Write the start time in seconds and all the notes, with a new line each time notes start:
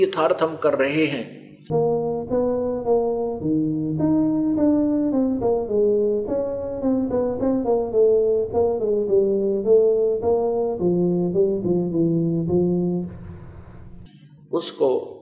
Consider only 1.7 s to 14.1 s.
1.70 A#3
2.30 B3
2.84 A#3
3.40 D#3
3.99 D#4
4.56 D4
5.12 C4
5.41 A#3
5.68 G#3
6.27 C#4
6.81 C4
7.10 B3
7.40 C4
7.65 A#3
7.92 A3
8.53 A#3
8.79 G#3
9.07 G3
9.64 A3
10.22 A#3
10.79 F3
11.33 G3
11.64 F3
11.91 E3
12.48 F3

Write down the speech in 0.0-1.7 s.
यथार्थ हम कर रहे हैं।